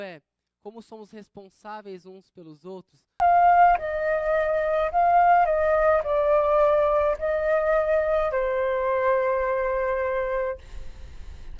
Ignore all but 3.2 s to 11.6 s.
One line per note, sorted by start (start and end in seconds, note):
3.20 3.77 F5
3.78 4.91 D#5
4.91 5.45 F5
5.45 6.01 D#5
6.03 7.16 D5
7.18 8.31 D#5
8.31 10.57 C5